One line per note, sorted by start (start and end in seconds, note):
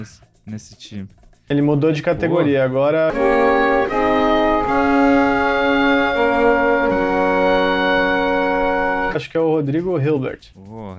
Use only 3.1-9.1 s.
3.10 3.88 A#3
3.10 3.85 C#4
3.10 3.88 G4
3.10 3.88 C#5
3.88 4.63 C4
3.88 4.63 D#4
3.88 6.13 G#4
3.88 4.63 D#5
4.63 9.13 C#4
4.63 6.15 C#4
4.63 6.90 F5
6.15 6.88 A#3
6.15 9.15 A#4
6.88 9.13 F#3
6.88 9.15 F#5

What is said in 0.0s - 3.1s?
Nesse, nesse time. Ele mudou de categoria, agora